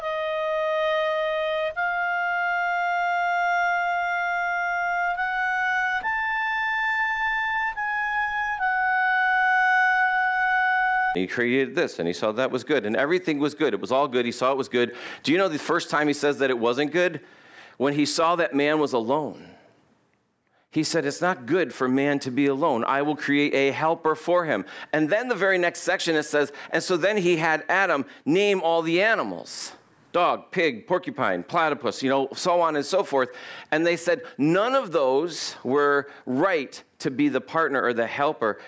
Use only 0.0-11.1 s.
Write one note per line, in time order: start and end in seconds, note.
0.00 1.71 D#5
1.75 5.15 F5
5.15 6.01 F#5
6.02 7.73 A5
7.75 8.59 G#5
8.59 11.15 F#5